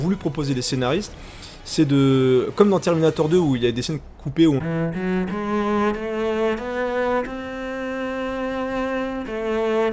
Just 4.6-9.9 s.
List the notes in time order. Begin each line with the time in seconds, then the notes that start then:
4.60 E3
4.94 F#3
5.30 G#3
5.95 A3
6.58 B3
7.25 C4
9.26 A3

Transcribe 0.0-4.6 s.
voulu proposer les scénaristes, c'est de comme dans Terminator 2 où il y a des scènes coupées où on